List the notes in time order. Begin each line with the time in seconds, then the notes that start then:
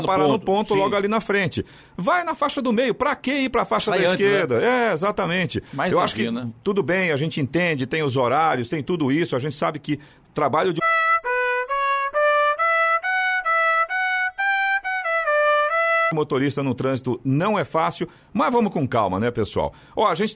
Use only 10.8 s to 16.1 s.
10.80 E5
11.24 B4
11.67 C#5
12.13 D5
12.57 E5
13.02 F#5
13.43 E5
13.88 F#5
14.37 G5
14.83 F#5
15.04 E5
15.25 D5
15.69 E5